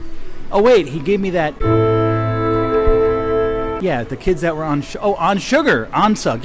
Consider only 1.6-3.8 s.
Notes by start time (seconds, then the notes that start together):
1.60 A2 C4 E4 A4
2.70 A3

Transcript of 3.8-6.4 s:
Yeah, the kids that were on. Sh- oh, on sugar, onsug.